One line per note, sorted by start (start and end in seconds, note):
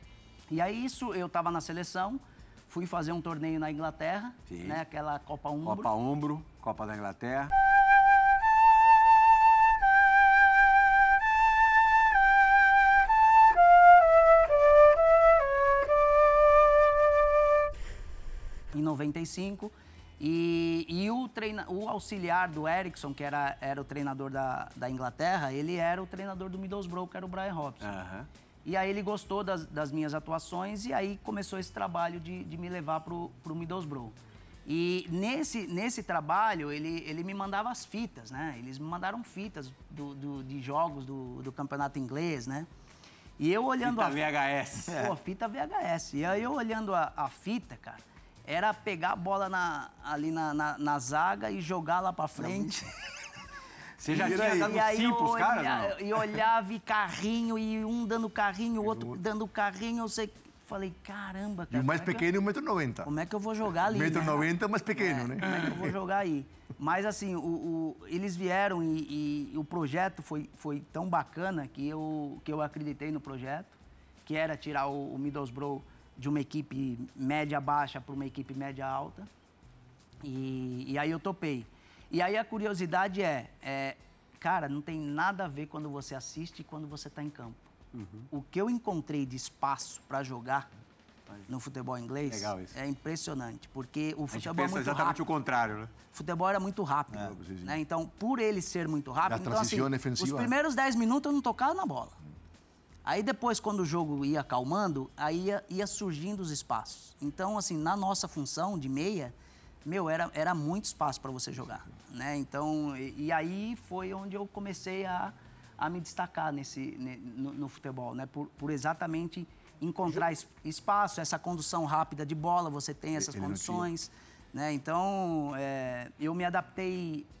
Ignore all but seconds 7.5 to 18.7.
7.50 8.40 G5
8.40 9.80 A5
9.80 11.19 G5
11.20 12.13 A5
12.13 13.06 G5
13.07 13.53 A5
13.55 14.00 F5
14.00 14.46 E5
14.48 14.95 D5
14.95 15.39 E5
15.39 15.86 C#5
15.87 17.73 D5